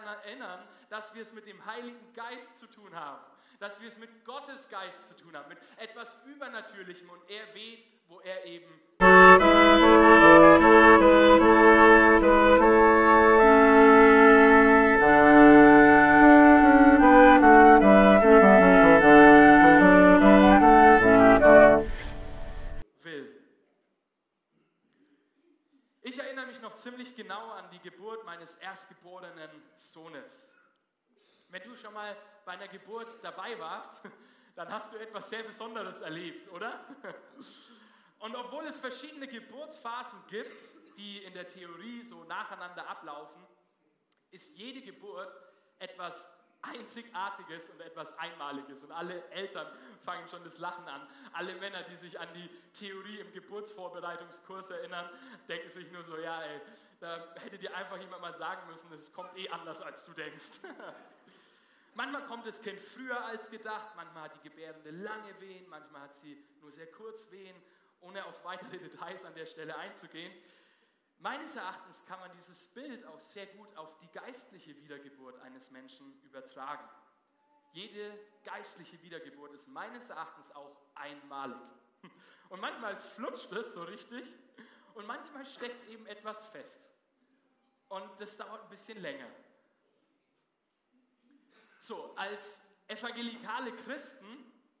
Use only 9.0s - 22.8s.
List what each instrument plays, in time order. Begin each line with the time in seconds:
9.00 bassoon F#3, clarinet F#4, oboe A4, flute C#5
9.38 bassoon G#3, clarinet E4, oboe B4, flute E5
9.80 bassoon A3, flute C#5
10.00 oboe A4
10.19 bassoon E3, flute D5
10.41 oboe G#4
10.58 bassoon A3, oboe A4, flute C#5
10.99 bassoon G#3, oboe B4, flute B4
11.39 bassoon A3, oboe A4, flute C#5
12.20 bassoon G#3, oboe B4, flute B4
12.58 bassoon A3, oboe A4, flute C#5
13.38 clarinet C#4, flute E5
14.99 bassoon D3, clarinet D4, flute F#5
16.20 bassoon D4
16.62 bassoon C#4
16.98 bassoon B3, oboe B4, flute G5
17.39 bassoon A3, oboe F#4, flute F#5
17.79 bassoon G3, oboe B4, flute E5
18.20 bassoon A3, clarinet C#4, oboe A4
18.40 bassoon G3, clarinet B3
18.59 bassoon F#3, clarinet C#4
18.81 bassoon E3
18.99 bassoon D3, clarinet D4, flute F#5
19.60 bassoon E3
19.79 bassoon F#3, flute D5
20.19 bassoon G3, oboe B4, flute E5
20.40 flute F#5
20.50 flute G5
20.59 bassoon A3, oboe A4, flute F#5
20.98 bassoon A2, clarinet C#4, flute E5
21.19 oboe G4
21.39 bassoon D3, clarinet A3, oboe F#4, flute D5